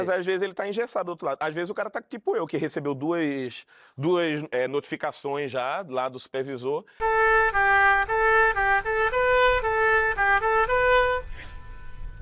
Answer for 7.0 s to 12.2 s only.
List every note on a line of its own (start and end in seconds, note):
7.00 7.52 A4
7.52 8.05 G4
8.08 8.54 A4
8.54 8.81 G4
8.84 9.11 A4
9.11 9.62 B4
9.62 10.15 A4
10.16 10.40 G4
10.40 10.67 A4
10.68 11.20 B4